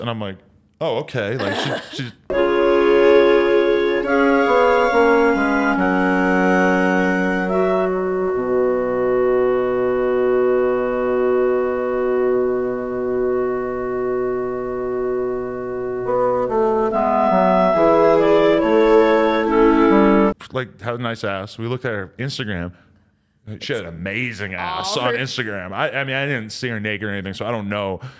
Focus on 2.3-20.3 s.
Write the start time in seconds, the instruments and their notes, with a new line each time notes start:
2.30 bassoon C#3, clarinet F4 C#5, viola G#4
4.02 bassoon C#4, clarinet G#4 F5, viola C#5
4.46 bassoon B3
4.90 bassoon A#3, clarinet C#4
5.34 bassoon G#3, viola B4
5.76 bassoon F#3, viola A#4, clarinet F#5
7.48 clarinet F#4 E5
7.88 viola B4, clarinet D#5
8.34 bassoon B2
16.05 bassoon B3
16.48 bassoon A3
16.90 bassoon G#3, clarinet B3 E5
17.30 bassoon F#3
17.73 bassoon E3, clarinet E4, viola G#4
18.19 clarinet D5
18.59 bassoon A3, viola A4, clarinet C#5
19.44 clarinet C#4 A4, viola E4
19.89 bassoon G3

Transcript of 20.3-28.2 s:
like had a nice ass. We looked at her instagram. She had an amazing ass on Instagram. I, I mean, I didn't see her naked or anything, so I don't know